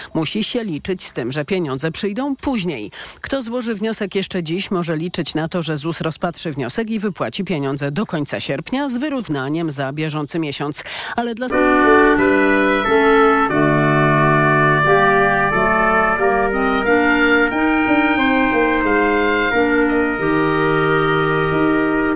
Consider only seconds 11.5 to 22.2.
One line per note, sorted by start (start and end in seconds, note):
11.50 11.83 B3
11.50 12.84 D4
11.50 12.18 F#4
11.50 12.17 D5
11.83 12.17 A3
12.17 12.84 G3
12.17 12.84 B4
12.17 13.49 E5
12.84 13.49 A3
12.84 13.51 C#4
12.84 13.49 A4
13.49 14.82 D3
13.49 14.84 A3
13.49 14.83 F#4
13.49 16.49 D5
14.84 15.51 G3
14.84 15.51 A#3
14.84 15.51 G4
15.51 16.17 F#3
15.51 16.17 A3
15.51 16.17 A4
16.17 16.84 G3
16.17 16.50 A#3
16.17 18.18 A#4
16.51 16.84 C4
16.51 16.84 D#5
16.84 17.51 A#3
16.84 17.52 D4
16.84 17.50 F5
17.50 17.84 D#4
17.50 19.52 D#4
17.50 18.84 G5
17.87 18.16 D4
18.16 18.50 C4
18.16 19.51 C5
18.52 18.83 A#3
18.83 19.50 G#3
18.83 19.85 F5
19.51 20.19 A#3
19.51 20.18 D4
19.51 22.15 A#4
19.88 22.15 D#5
20.18 21.51 D#3
20.18 22.15 G4
21.51 22.15 D#4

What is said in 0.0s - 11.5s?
musi się liczyć z tym, że pieniądze przyjdą później. Kto złoży wniosek jeszcze dziś, może liczyć na to, że ZUS rozpatrzy wniosek i wypłaci pieniądze do końca sierpnia z wyrównaniem za bieżący miesiąc. Ale dla